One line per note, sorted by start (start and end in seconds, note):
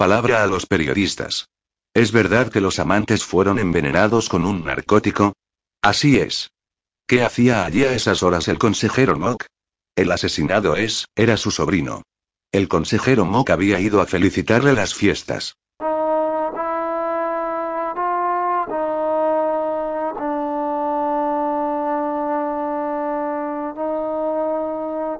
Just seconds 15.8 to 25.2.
15.80 16.52 D#4
16.55 17.95 E4
17.95 18.68 F4
18.70 20.14 D#4
20.18 23.75 D4
23.75 25.19 D#4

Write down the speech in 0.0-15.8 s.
palabra a los periodistas. ¿Es verdad que los amantes fueron envenenados con un narcótico? Así es. ¿Qué hacía allí a esas horas el consejero Mock? El asesinado es, era su sobrino. El consejero Mock había ido a felicitarle las fiestas.